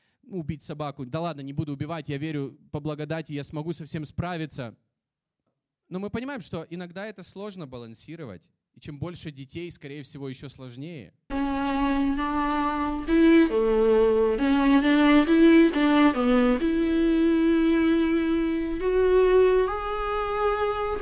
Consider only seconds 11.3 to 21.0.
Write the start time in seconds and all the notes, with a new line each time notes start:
11.30 C#4
12.17 D4
13.08 E4
13.50 A3
14.38 C#4
14.82 D4
15.26 E4
15.74 D4
16.13 B3
16.60 E4
18.80 F#4
19.67 G#4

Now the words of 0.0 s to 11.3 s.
Убить собаку. Да ладно, не буду убивать, я верю по благодати, я смогу со всем справиться. Но мы понимаем, что иногда это сложно балансировать. И чем больше детей, скорее всего, еще сложнее.